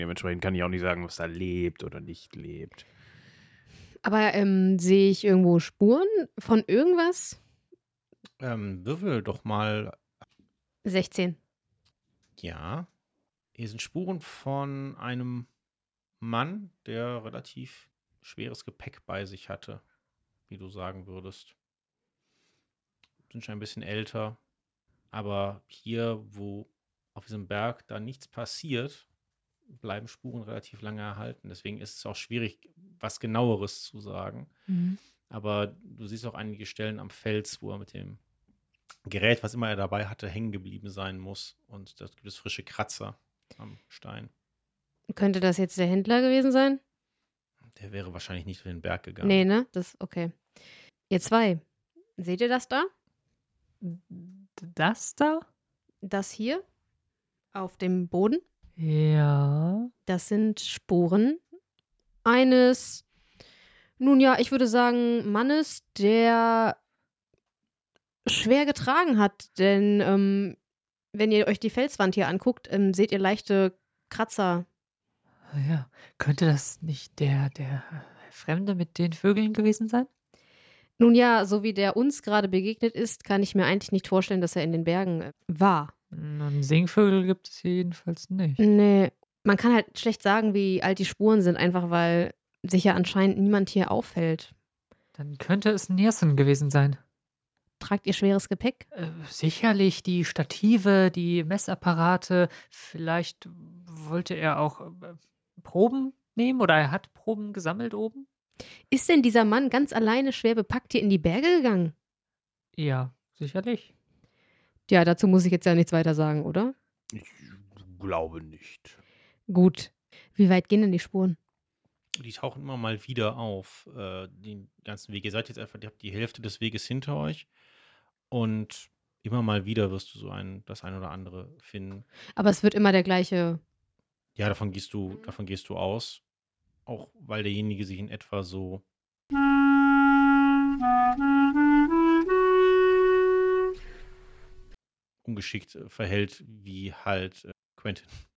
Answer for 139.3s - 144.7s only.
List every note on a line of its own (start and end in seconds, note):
139.30 140.77 C#4
140.77 141.15 B3
141.15 141.52 C#4
141.52 141.86 D4
141.86 142.23 E4
142.25 143.73 F#4